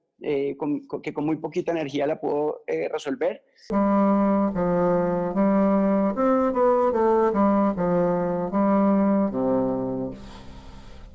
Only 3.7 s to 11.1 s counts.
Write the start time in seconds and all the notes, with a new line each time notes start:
3.70 G3
4.54 F3
5.34 G3
6.15 C4
6.53 B3
6.92 A3
7.32 G3
7.76 F3
8.51 G3
9.30 C3